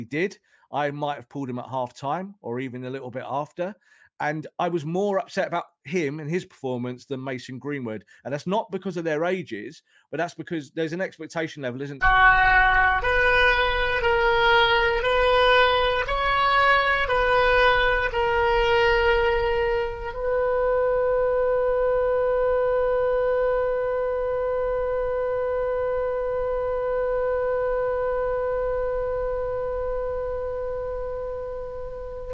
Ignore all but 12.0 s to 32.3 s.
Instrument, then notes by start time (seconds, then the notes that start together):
oboe
12.00 F#4
13.02 B4
14.02 A#4
15.02 B4
16.07 C#5
17.08 B4
18.12 A#4
20.13 B4